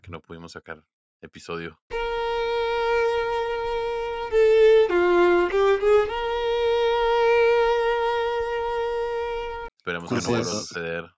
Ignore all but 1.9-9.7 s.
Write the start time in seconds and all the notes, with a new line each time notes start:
1.91 A#4
4.30 A4
4.89 F4
5.51 G4
5.80 G#4
6.08 A#4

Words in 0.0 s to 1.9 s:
que no pudimos sacar episodio.